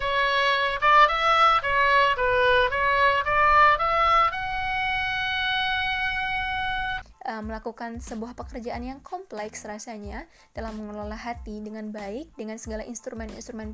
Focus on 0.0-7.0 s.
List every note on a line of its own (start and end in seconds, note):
0.00 0.80 C#5
0.81 1.08 D5
1.08 1.62 E5
1.62 2.16 C#5
2.16 2.70 B4
2.70 3.24 C#5
3.24 3.78 D5
3.78 4.31 E5
4.31 7.01 F#5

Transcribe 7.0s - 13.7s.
uh, melakukan sebuah pekerjaan yang kompleks rasanya dalam mengelola hati dengan baik dengan segala instrumen-instrumen